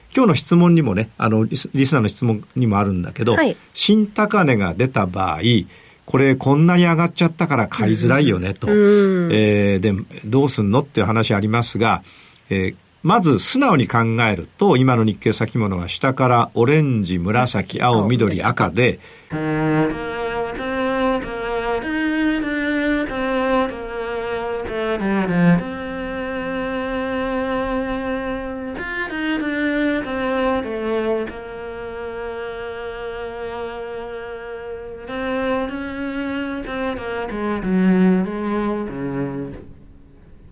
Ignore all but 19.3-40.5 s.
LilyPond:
\new Staff \with { instrumentName = "cello" } { \time 4/4 \tempo 4 = 95 dis4 ais4 c'4 ais4 | dis'4 d'4 c'4 ais4~ | ais8 a8 g8 f8 c'2~ | c'2. f'8 dis'8 |
d'4 c'4 a4 ais4~ | ais1~ | ais4 c'4 cis'4. c'8 | ais8 gis8 fis4 gis4 cis4 | }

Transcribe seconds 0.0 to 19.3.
今日の質問にもね、あのリス、ナーの質問にもあるんだけど、はい、新高値が出た場合、これこんなに上がっちゃったから買いづらいよねと、うん、えー、で、どうすんのっていう話ありますが、えー、まず素直に考えると、今の日経先物は下からオレンジ、紫、青、緑、赤で、